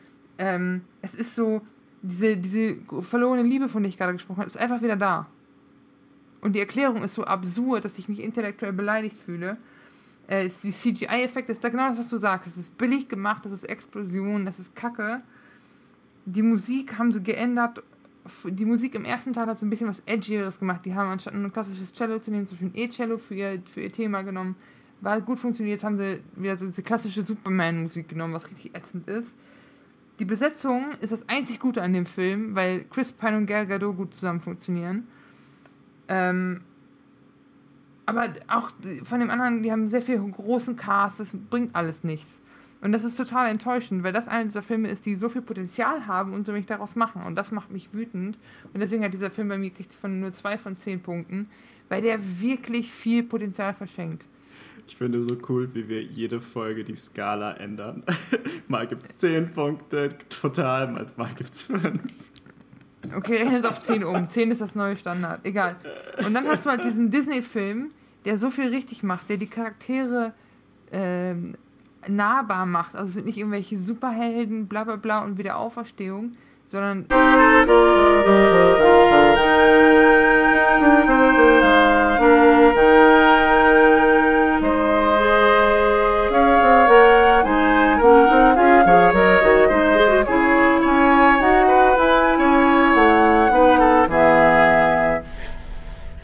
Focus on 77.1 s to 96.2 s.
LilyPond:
<<
  \new Staff \with { instrumentName = "flute" } { \time 4/4 \tempo 4 = 106 c''4 d''4 dis''4 f''4 | g''1 | f''2 g''2~ | g''4~ g''16 dis''2~ dis''8.~ |
dis''16 f''4 fis''4 gis''4 fis''8.~ | fis''16 f''4 dis''2 cis''8.~ | cis''16 gis''4 fis''4 gis''4.~ gis''16 | fis''2 e''2 | }
  \new Staff \with { instrumentName = "oboe" } { \time 4/4 g'8 a'8 ais'2.~ | ais'2. c''4~ | c''4 ais'2.~ | ais'4~ ais'16 c''2~ c''8.~ |
c''16 cis''2 c''4 ais'8.~ | ais'16 gis'8 cis''4. c''4 gis'8.~ | gis'16 cis''4. b'4~ b'16 cis''4~ | cis''4 b'8 a'8 gis'2 | }
  \new Staff \with { instrumentName = "clarinet" } { \time 4/4 dis'4 f'4 g'4 f'4 | dis'1~ | dis'4 d'4 dis'2~ | dis'2~ dis'16 gis'4.~ gis'16~ |
gis'4~ gis'16 ais'4 dis'4 cis'8 dis'16~ | dis'16 f'8 gis'8 ais'8 fis'8 dis'8 gis'16 fis'16 e'8.~ | e'4~ e'16 fis'4 e'4.~ e'16~ | e'4 dis'4 b2 | }
  \new Staff \with { instrumentName = "bassoon" } { \time 4/4 c'4 ais8 gis8 g8 f8 dis8 d8 | dis2 dis'8 d'8 c'8 ais8 | gis4 ais4 dis2~ | dis4~ dis16 gis2~ gis8.~ |
gis16 cis'8 c'8 ais4 gis4 ais8 c'16~ | c'16 cis'8 f8 fis8 dis8 gis4 cis8.~ | cis16 cis'4 dis'4 e'8. cis'4 | a4 b4 e2 | }
>>